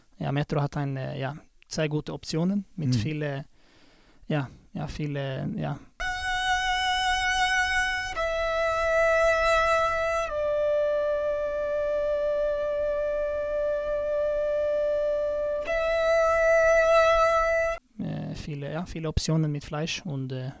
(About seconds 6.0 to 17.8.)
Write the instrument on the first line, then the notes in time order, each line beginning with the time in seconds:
violin
6.00 F#5
8.16 E5
10.29 D5
15.66 E5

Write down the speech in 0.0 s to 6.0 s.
Ja, Metro hat eine, ja, sehr gute Optionen mit Mhm. viele, ja, ja, viele, ja,